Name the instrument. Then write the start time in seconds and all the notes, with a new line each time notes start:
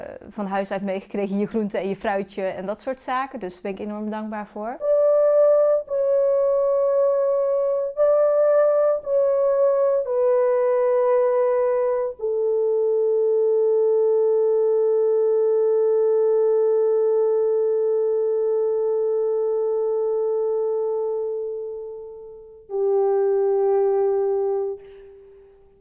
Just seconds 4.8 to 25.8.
horn
4.80 D5
5.87 C#5
7.96 D5
9.03 C#5
10.05 B4
12.19 A4
22.69 G4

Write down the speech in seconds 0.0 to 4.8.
van huis uit meegekregen je groente en je fruitje en dat soort zaken. Dus daar ben ik enorm dankbaar voor.